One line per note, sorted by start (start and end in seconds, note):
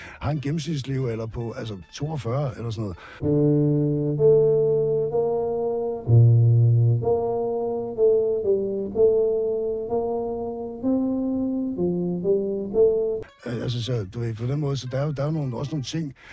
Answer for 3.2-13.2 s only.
3.22 4.17 D3
4.17 5.10 A3
5.10 6.06 A#3
6.07 7.01 A#2
7.01 7.96 A#3
7.96 8.43 A3
8.43 8.91 G3
8.94 9.88 A3
9.88 10.82 A#3
10.82 11.77 C4
11.77 12.23 F3
12.23 12.71 G3
12.73 13.21 A3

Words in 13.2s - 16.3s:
Øh, altså, så, du ved, på den måde, så der er jo der er nogle, også nogle ting,